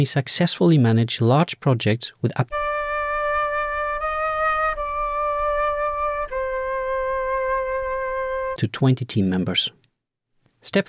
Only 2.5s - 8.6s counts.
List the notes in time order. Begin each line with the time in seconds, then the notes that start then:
2.51 D5
3.99 D#5
4.75 D5
6.30 C5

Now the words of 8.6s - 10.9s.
to 20 team members. Step